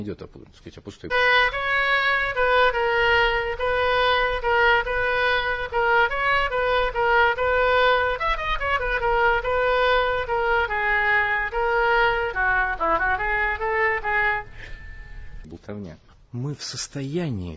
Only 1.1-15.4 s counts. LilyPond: \new Staff \with { instrumentName = "oboe" } { \time 4/4 \tempo 4 = 144 b'4 cis''2 b'4 | ais'2 b'2 | ais'4 b'2 ais'4 | cis''4 b'4 ais'4 b'4~ |
b'4 e''8 dis''8 cis''8 b'8 ais'4 | b'2 ais'4 gis'4~ | gis'4 ais'2 fis'4 | e'8 fis'8 gis'4 a'4 gis'4 | }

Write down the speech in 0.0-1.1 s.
идет о, так сказать, о пустой